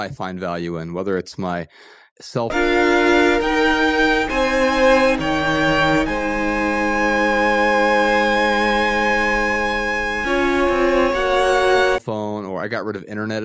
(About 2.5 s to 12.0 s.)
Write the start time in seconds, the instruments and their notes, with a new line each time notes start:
2.50 cello D4, viola F4, violin A#4 F5
3.40 cello D#4, viola D#4, violin G5
4.28 cello C4, violin C5 G#5
5.18 cello D#3, violin C#5 G5
6.05 cello G#3, violin C5 G#5
10.24 cello C#4, viola F4, violin C#5
10.69 cello C4
11.12 cello A#3, viola F#4, violin F#5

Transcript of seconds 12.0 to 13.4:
phone or I got rid of internet